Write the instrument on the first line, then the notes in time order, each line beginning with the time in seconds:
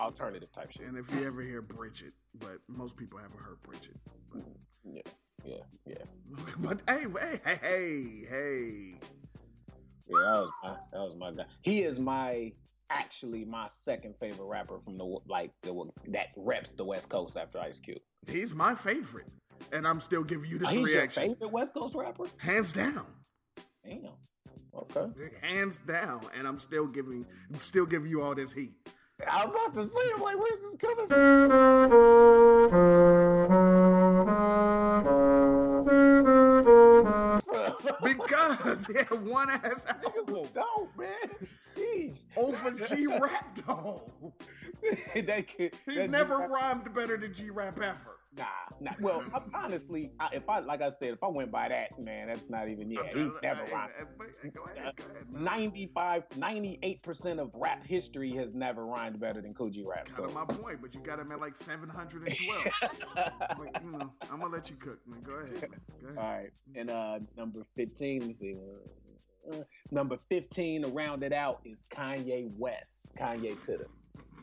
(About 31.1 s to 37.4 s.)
bassoon
31.10 C#4
31.48 C4
31.89 A#3
32.70 F3
33.48 F#3
34.24 G#3
35.02 C#3
35.85 C#4
36.23 C4
36.64 A#3
37.02 G#3